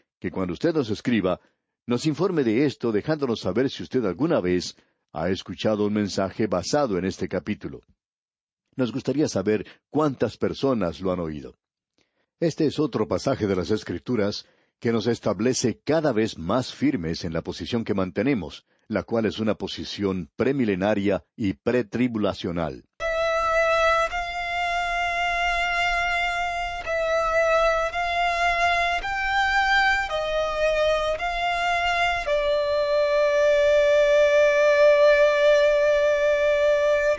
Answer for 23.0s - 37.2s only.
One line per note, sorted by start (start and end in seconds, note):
23.00 24.09 E5
24.10 26.83 F5
26.85 27.91 E5
27.91 29.00 F5
29.02 30.09 G5
30.09 31.18 D#5
31.18 32.26 F5
32.26 37.17 D5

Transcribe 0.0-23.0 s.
que cuando usted nos escriba, nos informe de esto dejándonos saber si usted alguna vez ha escuchado un mensaje basado en este capítulo. Nos gustaría saber cuántas personas lo han oído. Este es otro pasaje de las Escrituras que nos establece cada vez más firmes en la posición que mantenemos, la cual es una posición premilenaria y pretribulacional,